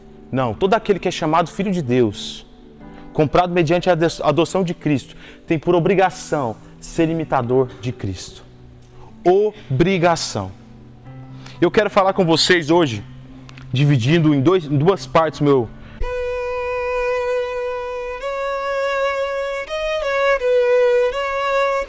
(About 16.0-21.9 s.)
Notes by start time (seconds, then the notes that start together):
16.02 B4
18.20 C#5
19.67 D#5
20.02 C#5
20.39 B4
21.12 C#5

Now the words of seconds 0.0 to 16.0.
Não, todo aquele que é chamado filho de Deus, comprado mediante a adoção de Cristo, tem por obrigação ser imitador de Cristo. Obrigação. Eu quero falar com vocês hoje dividindo em, dois, em duas partes meu,